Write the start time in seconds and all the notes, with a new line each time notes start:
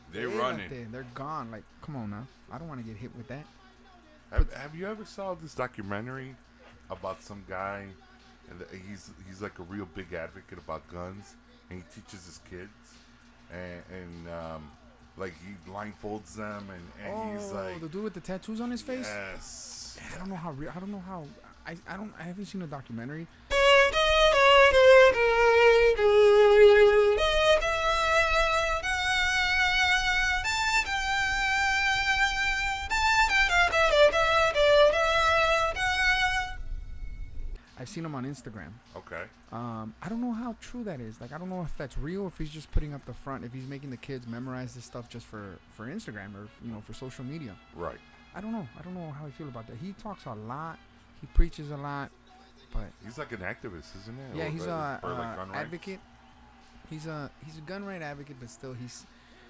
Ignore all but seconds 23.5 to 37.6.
23.51 C#5
23.92 D#5
24.32 C#5
24.71 C5
25.13 A#4
25.96 G#4
27.17 D#5
27.61 E5
28.82 F#5
30.44 A5
30.85 G5
32.89 A5
33.29 G5
33.49 F5
33.72 E5
33.90 D5
34.12 E5
34.54 D5
34.92 E5
35.75 F#5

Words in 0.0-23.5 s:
They running. They're gone. Like, come on now. I don't want to get hit with that. Have, have you ever saw this documentary about some guy, and he's he's like a real big advocate about guns, and he teaches his kids, and, and um, like he blindfolds them, and, and he's oh, like, the dude with the tattoos on his face. yes, I don't know how real. I don't know how. I, I don't. I haven't seen a documentary.